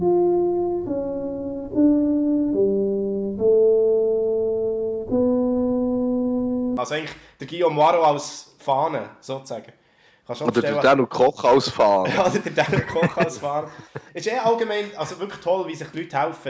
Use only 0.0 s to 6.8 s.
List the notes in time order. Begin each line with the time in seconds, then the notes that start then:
0.00 F4
0.86 C#4
1.74 D4
2.53 G3
3.38 A3
5.10 B3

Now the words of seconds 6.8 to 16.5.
Also eigentlich der Guillaume Waro als Fahne, sozusagen. Oder der Daniel Koch als Fahne. ja, oder der Daniel Koch als Fahne. ist eh allgemein, also wirklich toll, wie sich die Leute helfen.